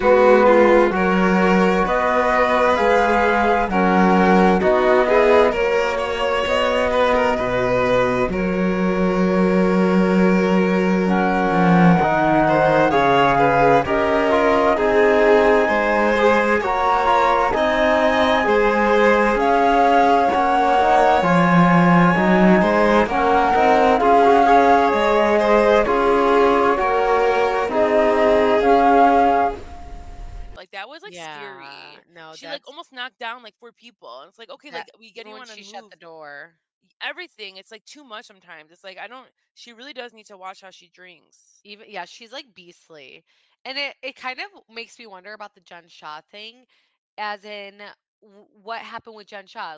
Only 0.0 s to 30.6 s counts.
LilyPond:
<<
  \new Staff \with { instrumentName = "flute" } { \time 4/4 \tempo 4 = 65 b'4 cis''4 dis''4 f''4 | fis''4 dis''4 cis''4 dis''4~ | dis''4 cis''2. | fis''2 f''4 dis''4 |
gis''2 ais''4 gis''4~ | gis''4 f''4 fis''4 gis''4~ | gis''4 fis''4 f''4 dis''4 | cis''2 dis''4 f''4 | }
  \new Staff \with { instrumentName = "violin" } { \time 4/4 fis'8 f'8 ais'4 b'2 | ais'4 fis'8 gis'8 ais'8 cis''4 b'16 ais'16 | b'4 ais'2.~ | ais'4. c''8 cis''8 b'8 ais'4 |
gis'4 c''4 cis''4 dis''4 | c''4 cis''2.~ | cis''8 c''8 ais'4 gis'8 cis''4 c''8 | gis'4 ais'4 gis'2 | }
  \new Staff \with { instrumentName = "trombone" } { \time 4/4 b4 fis'2 gis'4 | cis'4 dis'8 e'8 fis'2~ | fis'1 | cis'4 dis'4 gis'4 g'8 f'8 |
dis'4. gis'8 fis'8 f'8 dis'4 | gis'2 cis'8 dis'8 f'4 | dis'4 cis'8 dis'8 f'16 fis'16 gis'4. | f'4 fis'4 dis'4 cis'4 | }
  \new Staff \with { instrumentName = "cello" } { \time 4/4 gis4 fis4 b4 gis4 | fis4 b4 ais4 b4 | b,4 fis2.~ | fis8 f8 dis4 cis4 cis'4 |
c'4 gis4 ais4 c'4 | gis4 cis'4 ais4 f4 | fis8 gis8 ais8 c'8 cis'4 gis4 | cis'4 ais4 c'4 cis'4 | }
>>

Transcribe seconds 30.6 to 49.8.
Like that was like yeah, scary. no, She like almost knocked down like four people, and it's like okay, like we get you when she shut the door. Everything. It's like too much sometimes. It's like I don't. She really does need to watch how she drinks. Even yeah, she's like beastly. And it it kind of makes me wonder about the Jen Shah thing as in what happened with Jen Shah?